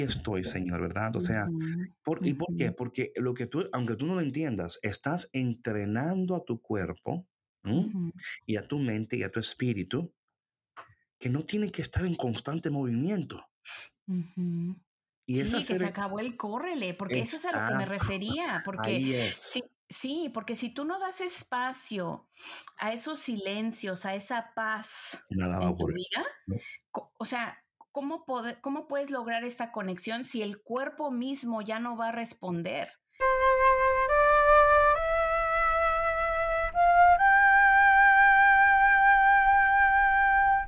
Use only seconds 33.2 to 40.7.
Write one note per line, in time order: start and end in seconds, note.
33.20 34.08 C5
34.08 34.94 D5
34.94 36.71 E5
36.73 37.17 F5
37.17 40.68 G5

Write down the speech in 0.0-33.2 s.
estoy, Señor, ¿verdad? O sea, por, ¿y por qué? Porque lo que tú, aunque tú no lo entiendas, estás entrenando a tu cuerpo y a tu mente y a tu espíritu que no tiene que estar en constante movimiento. Y sí, que se acabó el córrele, porque eso es a lo que me refería, porque si, Sí, porque si tú no das espacio a esos silencios, a esa paz en tu vida, o sea, ¿cómo, ¿cómo puedes lograr esta conexión si el cuerpo mismo ya no va a responder?